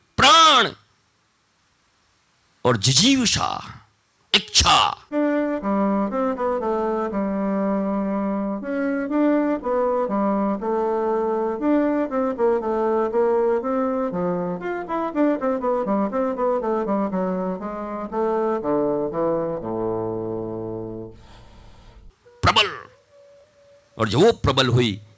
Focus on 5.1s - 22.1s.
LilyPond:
\new Staff \with { instrumentName = "bassoon" } { \time 4/4 \tempo 4 = 120 d'4 g4 c'8 b8 a4 | g2. cis'4 | d'4 b4 g4 a4~ | a4 d'4 c'8 ais8 a4 |
ais4 c'4 f4 f'8 e'8 | d'8 c'8 b8 g8 c'8 b8 a8 g8 | fis4 gis4 a4 d4 | e4 a,2. | }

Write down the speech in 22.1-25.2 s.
प्रबल। और जब वो प्रबल हुई